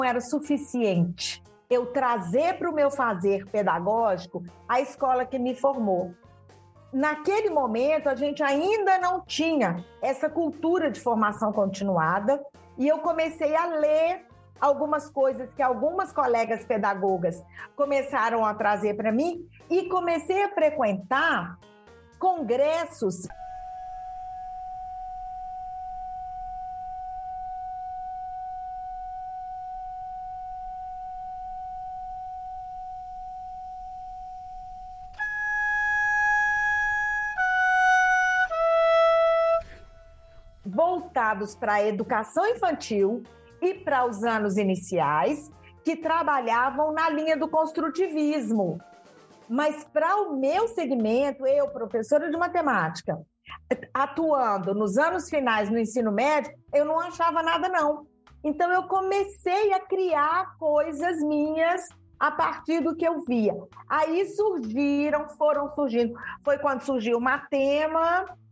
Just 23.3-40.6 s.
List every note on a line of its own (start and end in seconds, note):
23.30 35.15 F#5
35.18 37.36 G#5
37.36 38.47 F#5
38.50 39.61 E5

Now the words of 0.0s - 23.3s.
era suficiente eu trazer para o meu fazer pedagógico a escola que me formou. Naquele momento, a gente ainda não tinha essa cultura de formação continuada, e eu comecei a ler algumas coisas que algumas colegas pedagogas começaram a trazer para mim e comecei a frequentar congressos